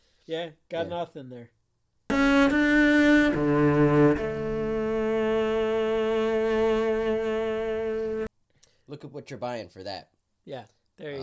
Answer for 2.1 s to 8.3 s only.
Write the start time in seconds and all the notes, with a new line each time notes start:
2.10 C#4
2.50 D4
3.34 D3
4.17 A3